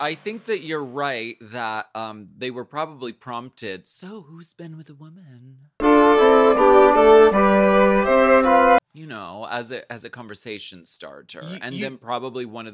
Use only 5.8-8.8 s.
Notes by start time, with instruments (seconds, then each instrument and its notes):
5.80 bassoon D4, trombone F4, violin A4, flute D5
6.17 bassoon C4, trombone E4
6.55 bassoon B3, trombone D4, violin G4
6.95 bassoon A3, violin A4
7.30 bassoon G3, trombone G4, violin B4
8.04 bassoon C4, violin C5, flute E5
8.44 trombone F4, violin B4, flute F5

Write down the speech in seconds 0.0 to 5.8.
I think that you're right that um they were probably prompted. So who's been with a woman?